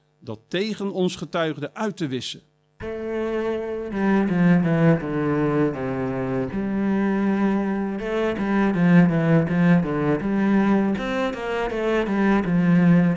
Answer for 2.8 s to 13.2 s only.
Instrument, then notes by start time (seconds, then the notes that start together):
cello
2.81 A3
3.91 G3
4.28 F3
4.63 E3
5.01 D3
5.74 C3
6.52 G3
7.99 A3
8.38 G3
8.74 F3
9.09 E3
9.48 F3
9.83 D3
10.20 G3
10.98 C4
11.33 A#3
11.70 A3
12.06 G3
12.45 F3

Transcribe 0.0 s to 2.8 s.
dat tegen ons getuigde uit te wissen.